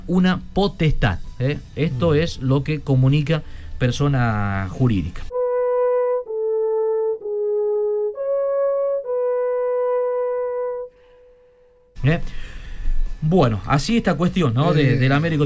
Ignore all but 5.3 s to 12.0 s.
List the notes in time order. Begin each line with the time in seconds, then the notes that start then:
5.30 B4
6.26 A4
7.21 G#4
8.14 C#5
9.04 B4